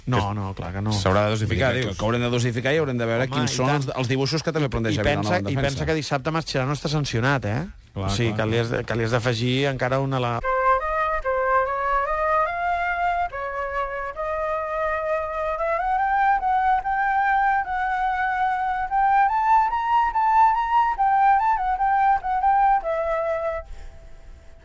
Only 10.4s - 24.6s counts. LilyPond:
\new Staff \with { instrumentName = "flute" } { \time 4/4 \tempo 4 = 145 c''4 dis''4 c''4 cis''4 | dis''4 f''2 cis''4~ | cis''4 dis''2.~ | dis''8 e''8 fis''8 g''4 fis''4 g''8~ |
g''4. fis''2~ fis''8~ | fis''8 g''4 a''4 ais''4 a''8~ | a''8 ais''4 g''4 a''8 fis''8 g''8~ | g''8 fis''8 g''4 e''2 | }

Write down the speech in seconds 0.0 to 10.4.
No, no, clar que no. S'haurà de dosificar, dius. que haurem de dosificar i haurem de veure Home, quins i són els, els dibuixos que també I planteja pensa, Vilanova en I pensa que dissabte Mascherano està sancionat, eh? Clar, o sigui, clar, que li, has, de- que li has d'afegir encara un, ele-